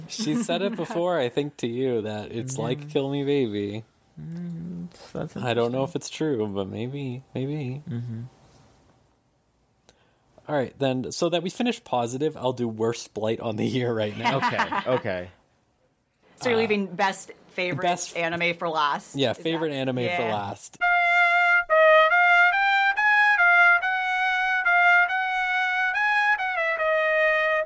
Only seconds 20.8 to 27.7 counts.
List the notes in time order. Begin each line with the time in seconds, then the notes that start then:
20.80 F5
21.69 D#5
22.10 F5
22.52 G5
22.96 G#5
23.37 F5
23.81 F#5
24.65 F5
25.08 F#5
25.94 G#5
26.38 F#5
26.56 E5
26.78 D#5